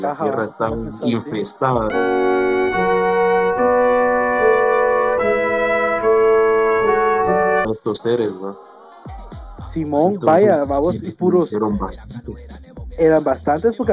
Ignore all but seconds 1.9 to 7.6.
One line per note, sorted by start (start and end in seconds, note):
1.90 2.74 A#3
1.90 2.71 C#4
1.90 2.74 F#4
1.90 3.54 F#5
2.71 3.56 F#3
2.71 5.18 F#4
2.71 3.56 A#4
3.56 4.39 B3
3.56 6.02 B4
3.56 5.18 D5
4.39 5.21 A3
5.18 6.01 G#3
5.18 6.84 E4
5.18 6.00 E5
6.01 6.81 A3
6.01 7.65 A4
6.01 7.25 C#5
6.81 7.22 G#3
6.81 7.65 F#4
7.26 7.65 F#3
7.26 7.65 D5